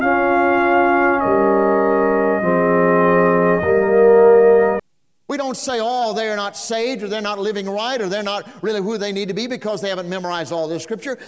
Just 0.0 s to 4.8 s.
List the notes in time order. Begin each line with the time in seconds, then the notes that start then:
0.00 C#4 F4 F5
1.20 G3 A#4 D#5
2.41 F3 C4 G#4
3.62 G3 A#3 A#4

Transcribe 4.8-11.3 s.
We don't say, oh, they're not saved or they're not living right or they're not really who they need to be because they haven't memorized all the scripture.